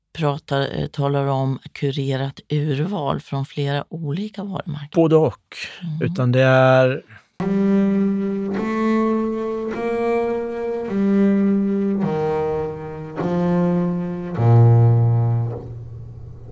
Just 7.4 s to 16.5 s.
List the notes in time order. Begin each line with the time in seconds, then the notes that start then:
7.40 G3
8.56 A3
9.74 A#3
10.88 G3
12.03 D#3
13.21 F3
14.37 A#2